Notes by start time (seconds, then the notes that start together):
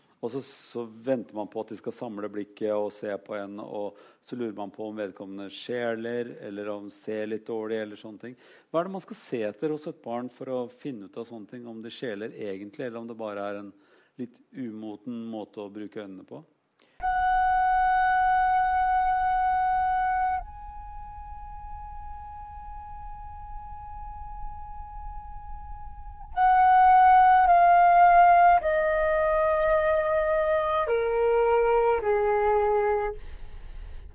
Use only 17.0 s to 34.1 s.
17.00 F#5
20.40 G#5
26.33 F#5
27.47 F5
28.60 D#5
30.87 A#4
32.01 G#4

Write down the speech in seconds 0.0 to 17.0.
Og så, så, venter man på at de skal samle blikket og se på en, og så lurer man på om vedkommende skjeler eller om ser litt dårlig. eller sånne ting. Hva er det man skal se etter hos et barn for å finne ut av sånne ting? Om det skjeler egentlig, eller om det bare er en litt umoten måte å bruke øynene på?